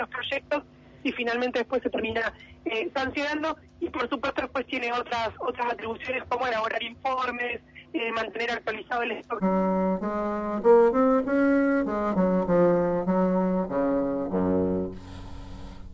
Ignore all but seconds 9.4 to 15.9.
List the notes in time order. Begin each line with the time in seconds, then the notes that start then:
9.40 F#3
10.00 G#3
10.62 A#3
10.91 C4
11.25 C#4
11.85 G#3
12.15 F#3
12.46 F3
13.05 F#3
13.68 C#3
14.30 F#2